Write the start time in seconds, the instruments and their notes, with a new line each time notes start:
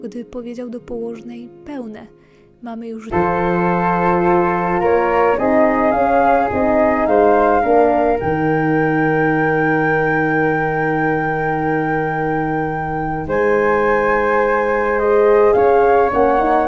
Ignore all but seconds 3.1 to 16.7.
3.11 tuba F3, horn F4, flute A4 C5
4.80 tuba A#3, flute A#4 C#5
5.37 tuba C4, horn D#4, flute G#4 D#5
5.91 tuba C#4, horn C#4, flute F5
6.52 tuba C4, horn D#4, flute D#5
7.06 tuba G#3, flute C5 F5
7.60 tuba A#3, horn D4, flute A#4
8.17 tuba D#3, horn D#4, flute G5
13.27 tuba G#3, flute C5 G#5
14.99 horn G#4, flute D#5
15.53 tuba C#4, flute C#5 F5
16.11 tuba A#3, horn C#4, flute F#5
16.38 horn D#4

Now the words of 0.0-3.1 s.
gdy powiedział do położnej pełne. Mamy już